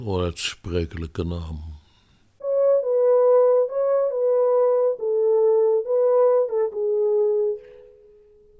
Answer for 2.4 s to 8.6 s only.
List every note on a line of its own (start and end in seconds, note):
2.40 2.82 C#5
2.82 3.68 B4
3.68 4.10 C#5
4.10 4.97 B4
4.99 5.84 A4
5.84 6.49 B4
6.49 6.70 A4
6.72 7.59 G#4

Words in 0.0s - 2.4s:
onuitsprekelijke naam.